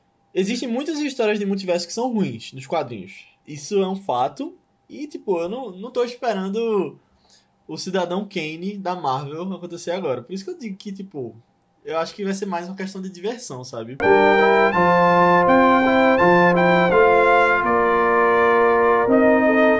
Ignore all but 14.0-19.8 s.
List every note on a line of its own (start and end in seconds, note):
14.00 14.74 G3
14.00 14.37 D4
14.00 14.72 A#4
14.00 14.72 G5
14.39 14.73 E4
14.72 15.46 F3
14.72 15.82 F4
14.72 17.63 C5
14.72 15.44 A5
15.47 16.19 C4
15.47 16.17 G5
15.85 16.18 E4
16.17 16.91 F3
16.17 16.53 F4
16.17 16.53 A5
16.53 16.89 E4
16.53 16.91 G5
16.91 17.63 A3
16.91 19.07 F4
16.91 17.63 F5
17.63 19.06 A#3
17.63 19.43 A#4
17.63 19.09 D5
19.06 19.79 C4
19.06 19.80 D#4
19.06 19.80 D#5
19.46 19.80 A4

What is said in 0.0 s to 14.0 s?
Existem muitas histórias de multiverso que são ruins nos quadrinhos. Isso é um fato. E, tipo, eu não, não tô esperando o Cidadão Kane da Marvel acontecer agora. Por isso que eu digo que, tipo, eu acho que vai ser mais uma questão de diversão, sabe?